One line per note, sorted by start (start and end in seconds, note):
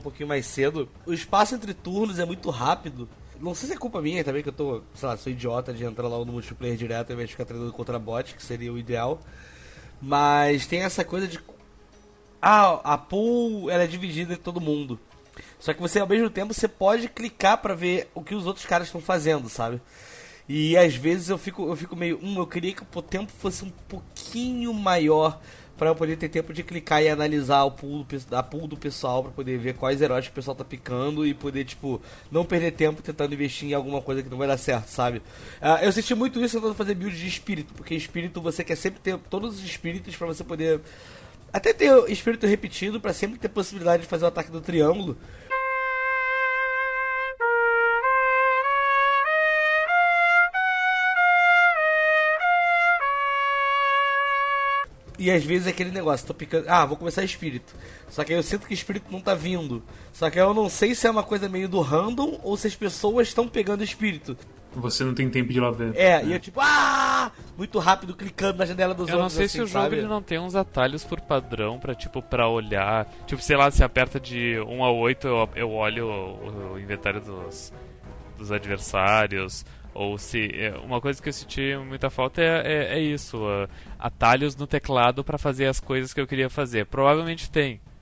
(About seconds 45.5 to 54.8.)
45.50 47.37 C5
47.39 48.01 A#4
48.01 48.62 C5
48.62 49.24 C#5
49.24 49.86 D#5
49.87 50.49 F5
50.53 51.15 F#5
51.15 51.75 F5
51.75 52.38 D#5
52.39 52.99 F5
52.99 54.84 C#5